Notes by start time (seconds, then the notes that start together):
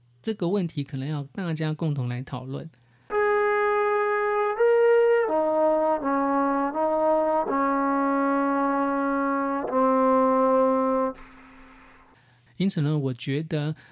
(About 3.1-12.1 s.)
3.10 G#4
4.56 A#4
5.28 D#4
6.01 C#4
6.73 D#4
7.48 C#4
9.68 C4